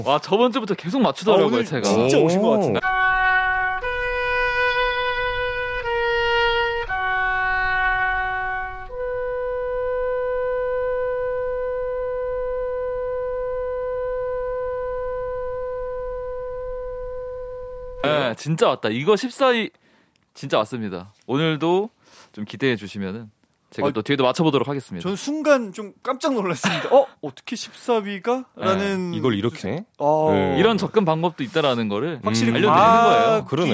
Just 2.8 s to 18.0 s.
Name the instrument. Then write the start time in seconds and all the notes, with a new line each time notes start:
oboe
2.81 F#4
3.82 B4
5.83 A#4
6.88 F#4
8.89 B4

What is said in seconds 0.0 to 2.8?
와, 저번 주부터 계속 아, 맞추더라고요, 오늘 제가. 진짜 오신 것 같은데.